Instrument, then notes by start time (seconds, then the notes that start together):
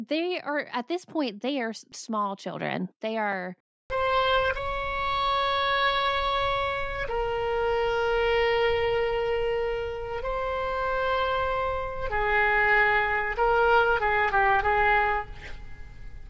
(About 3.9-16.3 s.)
oboe
3.90 C5
4.54 C#5
7.08 A#4
10.22 C5
12.10 G#4
13.37 A#4
14.00 G#4
14.31 G4
14.63 G#4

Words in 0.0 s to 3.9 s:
they are at this point they are small children. They are